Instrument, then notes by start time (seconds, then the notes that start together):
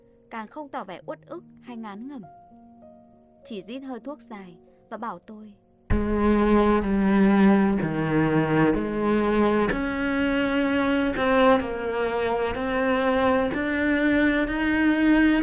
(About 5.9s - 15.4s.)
cello
5.90 G#3
6.82 G3
7.81 D#3
8.74 G#3
9.71 C#4
11.16 C4
11.59 A#3
12.55 C4
13.54 D4
14.47 D#4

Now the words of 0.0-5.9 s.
Càng không tỏ vẻ uất ức hay ngán ngẩm. Chỉ rít hơi thuốc dài Và bảo tôi,